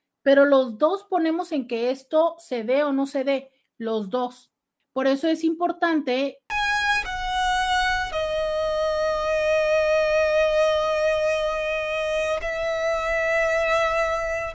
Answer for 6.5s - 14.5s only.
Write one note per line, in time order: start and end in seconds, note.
6.50 7.04 G#5
7.05 8.12 F#5
8.12 12.40 D#5
12.41 14.54 E5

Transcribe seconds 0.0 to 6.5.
pero los dos ponemos en que esto se dé o no se dé, los dos. Por eso es importante